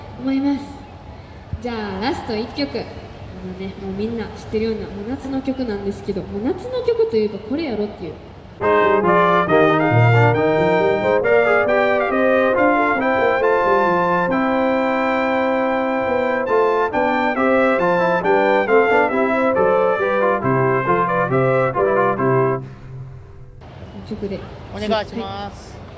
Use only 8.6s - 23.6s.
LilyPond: <<
  \new Staff \with { instrumentName = "trumpet" } { \time 4/4 \tempo 4 = 137 c''4 d''4 dis''8. f''4~ f''16 | g''2 f''4 g''8. f''16 | dis''4 f''4 g''4 a''4~ | a''4 g''2.~ |
g''2 a''4 g''4 | e''4 a''4 g''4 f''4 | e''4 d''2 c''4~ | c''8 d''8 e''4 d''4 c''4 | }
  \new Staff \with { instrumentName = "horn" } { \time 4/4 gis'2 g'8. gis'16 ais'4~ | ais'4. c''8 d''2 | c''4. a'8 c''2~ | c''1~ |
c''2. d''4 | c''2 b'4 a'4 | g'8 c''4. b'4 g'4 | a'8 b'8 c''4 b'4 g'4 | }
  \new Staff \with { instrumentName = "trombone" } { \time 4/4 dis'4 f'4 ais8 dis'4 d'8 | dis'2 ais'8 gis'8 g'4~ | g'4 f'4 e'4 f'4~ | f'4 e'2.~ |
e'2 f'4 d'4 | g'4 f'8 e'8 d'4 c'8 d'8 | e'4 a'4 g'8 f'8 e'4 | f'4 g'4 f'16 e'16 f'8 e'4 | }
  \new Staff \with { instrumentName = "tuba" } { \time 4/4 gis8 g8 f4 dis4 ais,4 | dis8 f8 g8 gis8 ais4 b4 | c'4 d'4 c'8 ais8 a8 g8 | f4 c'2.~ |
c'4 b4 a4 b4 | c'4 f4 g4 a8 b8 | c'4 fis4 g4 c4 | f4 c4 g4 c4 | }
>>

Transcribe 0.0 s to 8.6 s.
思います。じゃあラスト1曲。のねもうみんな知ってるようなもう夏の曲なんですけどもう夏の曲というかこれやろっていう